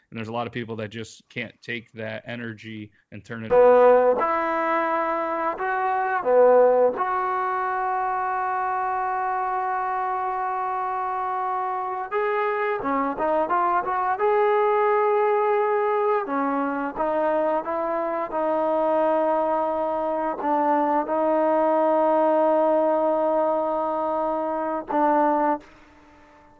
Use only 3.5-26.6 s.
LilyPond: \new Staff \with { instrumentName = "trombone" } { \time 4/4 \tempo 4 = 87 b4 e'2 fis'4 | b4 fis'2.~ | fis'1~ | fis'8 gis'4 cis'8 dis'8 f'8 fis'8 gis'8~ |
gis'2~ gis'8 cis'4 dis'8~ | dis'8 e'4 dis'2~ dis'8~ | dis'8 d'4 dis'2~ dis'8~ | dis'2. d'4 | }